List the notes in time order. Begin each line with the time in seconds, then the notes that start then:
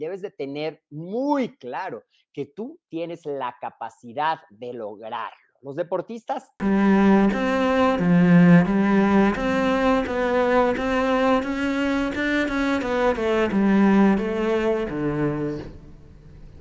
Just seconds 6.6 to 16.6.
6.60 G3
7.33 C4
7.98 F3
8.65 G3
9.35 C4
10.06 B3
10.77 C4
11.42 C#4
12.15 D4
12.47 C#4
12.81 B3
13.15 A3
13.51 G3
14.17 A3
14.89 D3